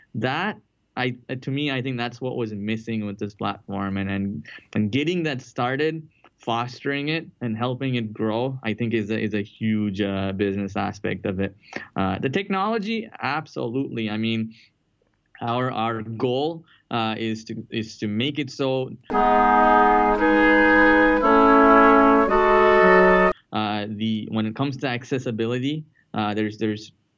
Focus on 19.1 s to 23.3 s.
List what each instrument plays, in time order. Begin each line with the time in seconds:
19.10 bassoon G#3, clarinet B3, oboe D#4, flute G#4
20.15 clarinet D#4, oboe G#4, flute B4
21.20 bassoon A3, clarinet C#4, oboe E4, flute C#5
22.27 bassoon G#3, clarinet F#4, oboe A4, flute D#5
22.81 bassoon F#3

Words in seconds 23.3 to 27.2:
uh, the when it comes to accessibility, uh, there's there's